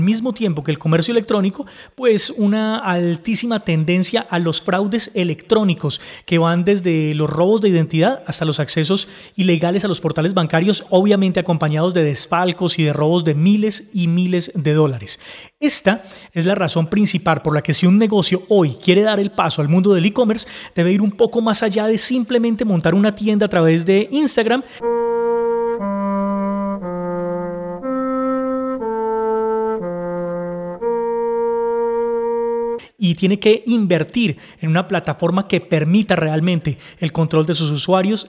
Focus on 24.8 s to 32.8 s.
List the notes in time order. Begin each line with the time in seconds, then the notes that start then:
24.80 A#3
25.78 G3
26.80 F3
27.80 C4
28.79 A3
29.79 F3
30.79 A#3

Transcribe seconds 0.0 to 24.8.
mismo tiempo que el comercio electrónico, pues una altísima tendencia a los fraudes electrónicos, que van desde los robos de identidad hasta los accesos ilegales a los portales bancarios, obviamente acompañados de desfalcos y de robos de miles y miles de dólares. Esta es la razón principal por la que si un negocio hoy quiere dar el paso al mundo del e-commerce, debe ir un poco más allá de simplemente montar una tienda a través de Instagram